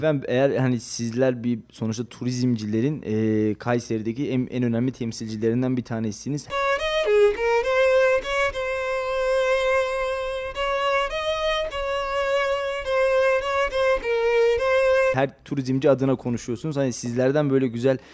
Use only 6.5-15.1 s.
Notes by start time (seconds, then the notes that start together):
6.50 C#5
6.79 D#5
7.05 G#4
7.36 A#4
7.63 C5
8.23 C#5
8.52 C5
10.54 C#5
11.09 D#5
11.71 C#5
12.84 C5
13.41 C#5
13.71 C5
14.02 A#4
14.58 C5